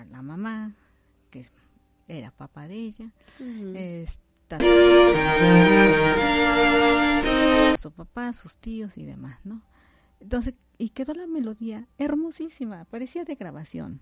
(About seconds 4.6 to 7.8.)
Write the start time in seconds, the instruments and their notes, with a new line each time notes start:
4.60 cello A#3, viola F4, violin A#4 D5
5.12 cello D#3, viola D#4, violin G5
5.39 cello F3
5.66 cello G3
5.89 cello D#3
6.16 cello A#3, viola D4, violin F5
7.23 cello C4, viola D#4, violin D#5
7.49 violin A4